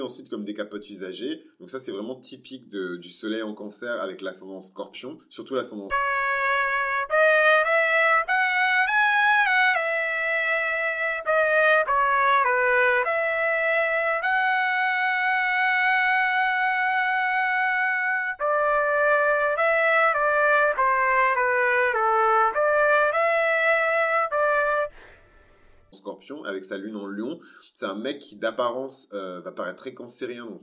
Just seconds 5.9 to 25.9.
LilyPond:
\new Staff \with { instrumentName = "trumpet" } { \time 4/4 \tempo 4 = 101 cis''2 dis''4 e''4 | fis''4 gis''4 fis''8 e''4.~ | e''4 dis''4 cis''4 b'4 | e''2 fis''2~ |
fis''1~ | fis''4 d''2 e''4 | d''4 c''4 b'4 a'4 | d''4 e''2 d''4 | }